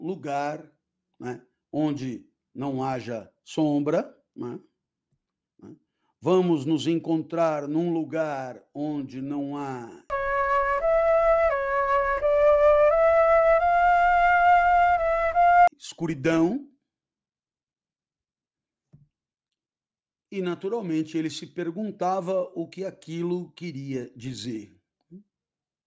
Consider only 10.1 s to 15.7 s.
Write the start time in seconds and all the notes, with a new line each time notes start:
10.10 C#5
10.80 E5
11.50 C#5
12.20 D5
12.90 E5
13.59 F5
14.97 E5
15.34 F5